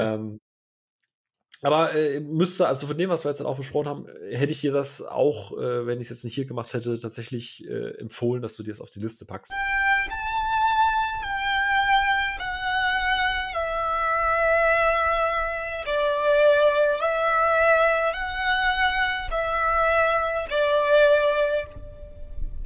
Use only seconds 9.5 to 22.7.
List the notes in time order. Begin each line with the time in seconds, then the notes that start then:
9.50 G5
10.10 A5
11.23 G5
12.39 F#5
13.53 E5
15.86 D5
17.01 E5
18.13 F#5
19.31 E5
20.50 D5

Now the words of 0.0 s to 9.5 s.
ähm, aber äh, müsste, also von dem, was wir jetzt dann auch besprochen haben, hätte ich dir das auch, äh, wenn ich es jetzt nicht hier gemacht hätte, tatsächlich äh, empfohlen, dass du dir das auf die Liste packst.